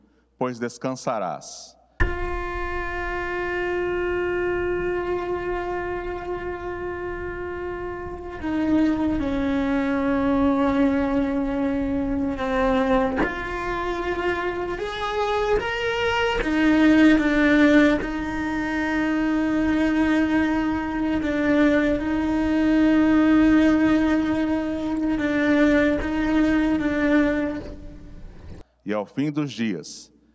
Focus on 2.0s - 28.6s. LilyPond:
\new Staff \with { instrumentName = "cello" } { \time 4/4 \tempo 4 = 75 f'1~ | f'1 | dis'4 cis'2.~ | cis'4 c'4 f'2 |
gis'4 ais'4 dis'4 d'4 | dis'1 | d'4 dis'2.~ | dis'4 d'4 dis'4 d'4 | }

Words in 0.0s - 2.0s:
pois descansarás,